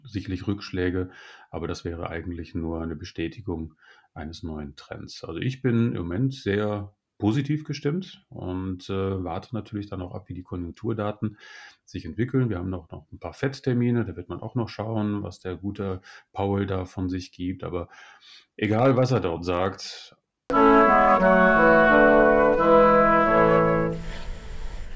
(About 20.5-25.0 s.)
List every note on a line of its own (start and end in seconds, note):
20.50 20.86 A3
20.50 20.84 C#4
20.50 21.19 E4
20.50 21.89 C#5
20.85 21.18 G#3
20.85 21.19 B3
21.18 21.52 F#3
21.18 22.56 A3
21.18 22.57 F#4
21.55 21.88 E3
21.88 22.56 D3
21.88 23.23 B4
22.57 23.24 E3
22.57 23.26 G#3
22.57 23.94 E4
23.23 23.92 A2
23.23 23.96 E3
23.23 23.92 C#5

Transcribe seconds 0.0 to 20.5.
sicherlich Rückschläge, aber das wäre eigentlich nur eine Bestätigung eines neuen Trends. Also ich bin im Moment sehr positiv gestimmt und äh, warte natürlich dann auch ab, wie die Konjunkturdaten sich entwickeln. Wir haben noch, noch ein paar FED-Termine, da wird man auch noch schauen, was der gute Powell da von sich gibt. Aber egal, was er dort sagt,